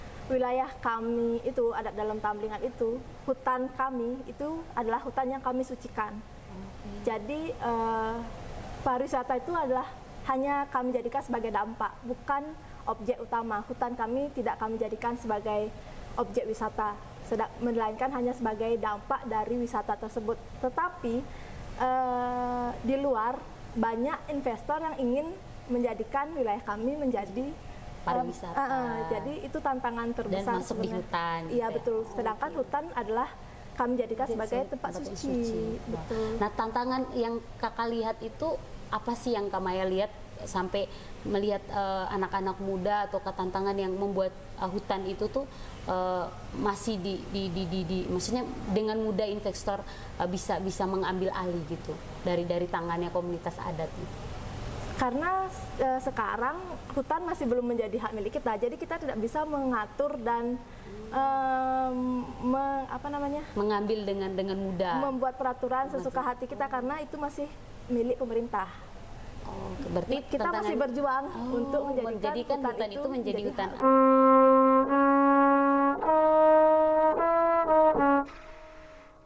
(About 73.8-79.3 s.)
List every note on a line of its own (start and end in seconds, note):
73.80 74.86 C4
74.86 75.97 C#4
76.05 77.16 D#4
77.18 77.66 E4
77.66 77.94 D#4
77.97 78.24 C#4